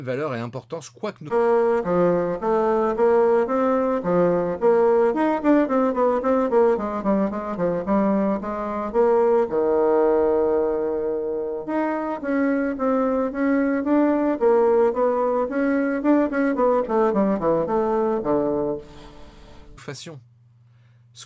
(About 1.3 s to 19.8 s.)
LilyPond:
\new Staff \with { instrumentName = "bassoon" } { \time 4/4 \tempo 4 = 110 ais4 f4 a4 ais4 | c'4 f4 ais4 dis'8 d'8 | c'8 b8 c'8 ais8 gis8 g8 gis8 f8 | g4 gis4 ais4 dis4~ |
dis2. dis'4 | cis'4 c'4 cis'4 d'4 | ais4 b4 cis'4 d'8 cis'8 | b8 a8 g8 e8 a4 d4 | }